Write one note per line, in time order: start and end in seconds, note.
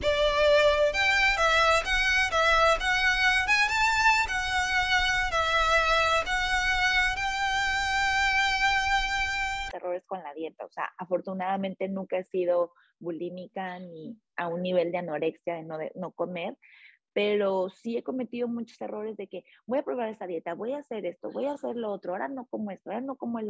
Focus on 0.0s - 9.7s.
0.02 0.93 D5
0.93 1.37 G5
1.37 1.83 E5
1.84 2.31 F#5
2.31 2.77 E5
2.79 3.47 F#5
3.47 3.68 G#5
3.68 4.26 A5
4.28 5.31 F#5
5.31 6.23 E5
6.26 7.16 F#5
7.16 9.69 G5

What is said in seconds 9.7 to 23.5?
errores con la dieta. O sea, afortunadamente nunca he sido bulímica ni a un nivel de anorexia de no, de no comer, pero sí he cometido muchos errores de que voy a probar esta dieta, voy a hacer esto, voy a hacer lo otro, ahora no como esto, ahora no como el